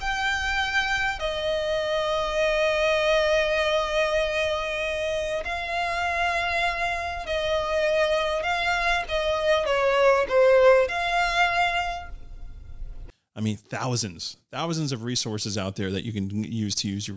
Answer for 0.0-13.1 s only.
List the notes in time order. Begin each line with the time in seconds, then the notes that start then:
0.00 G5
1.19 D#5
5.44 F5
7.26 D#5
8.42 F5
9.08 D#5
9.65 C#5
10.28 C5
10.88 F5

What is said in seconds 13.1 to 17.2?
I mean, thousands, thousands of resources out there that you can use to use your